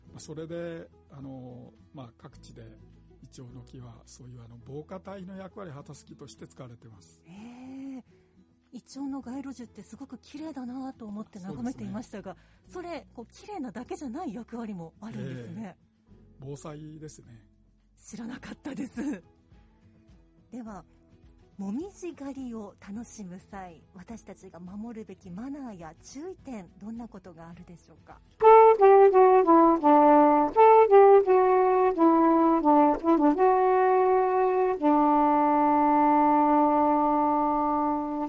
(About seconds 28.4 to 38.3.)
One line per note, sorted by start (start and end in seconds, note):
28.41 28.76 A4
28.78 29.10 G4
29.10 29.43 F#4
29.43 29.79 E4
29.80 30.50 D4
30.55 30.87 A4
30.87 31.22 G4
31.22 31.93 F#4
31.93 32.61 E4
32.61 32.96 D4
33.00 33.17 E4
33.17 33.34 D4
33.34 34.75 F#4
34.77 38.29 D4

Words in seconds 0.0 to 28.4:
あ、それであの、まあ、各地でイチョウの木はそういうあの防火帯の役割を果たす木として使われています。へえイチョウの街路樹ってすごく綺麗だなと思って眺めていましたがそ,、れこう綺麗なだけじゃない役割もあるんですね、防災ですね。知らなかったです。ではもみじ狩りを楽しむ際私たちが守るべきマナーや注意点どんなことがあるでしょうか？